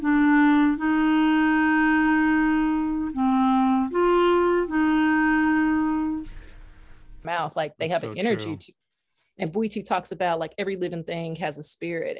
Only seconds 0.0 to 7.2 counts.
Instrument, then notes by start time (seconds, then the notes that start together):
clarinet
0.00 D4
0.77 D#4
3.12 C4
3.91 F4
4.67 D#4